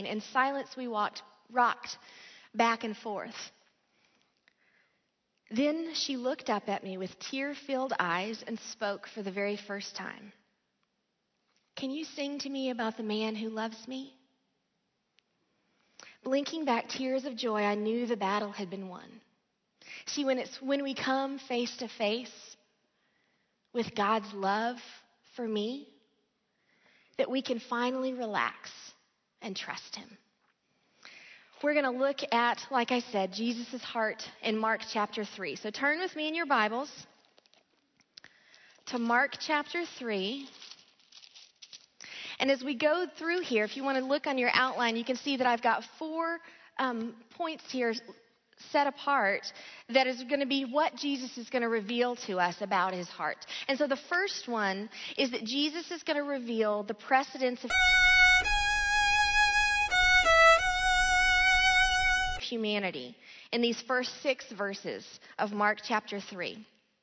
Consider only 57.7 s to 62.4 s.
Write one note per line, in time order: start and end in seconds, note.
57.70 58.42 F#5
58.44 59.89 G#5
59.90 60.25 F#5
60.25 60.58 E5
60.58 62.39 F#5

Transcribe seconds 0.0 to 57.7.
In silence, we walked, rocked back and forth. Then she looked up at me with tear filled eyes and spoke for the very first time. Can you sing to me about the man who loves me? Blinking back tears of joy, I knew the battle had been won. See, when, it's, when we come face to face with God's love for me, that we can finally relax and trust Him. We're going to look at, like I said, Jesus' heart in Mark chapter 3. So turn with me in your Bibles to Mark chapter 3. And as we go through here, if you want to look on your outline, you can see that I've got four um, points here set apart that is going to be what Jesus is going to reveal to us about his heart. And so the first one is that Jesus is going to reveal the precedence of